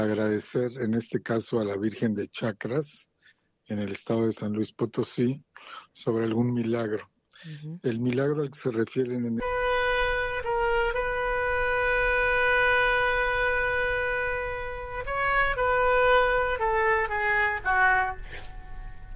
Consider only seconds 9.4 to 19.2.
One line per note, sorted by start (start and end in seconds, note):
9.40 10.43 B4
10.43 10.94 A#4
10.94 15.04 B4
15.06 15.56 C#5
15.56 16.59 B4
16.59 17.08 A4
17.08 17.60 G#4
17.64 18.16 F#4